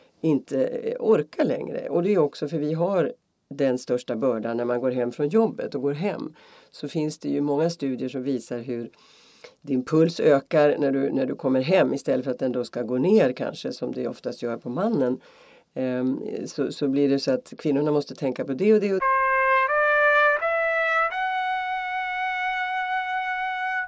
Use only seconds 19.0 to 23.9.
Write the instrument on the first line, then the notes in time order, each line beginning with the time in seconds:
trumpet
19.00 C5
19.68 D5
20.40 E5
21.11 F#5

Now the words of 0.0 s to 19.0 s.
inte eh, orkar längre. Och det är också för vi har den största bördan när man går hem från jobbet och går hem. Så finns det ju många studier som visar hur din puls ökar när du, när du kommer hem istället för att den då ska gå ner kanske som det oftast gör på mannen. Ehm, så, så blir det så att kvinnorna måste tänka på det och det och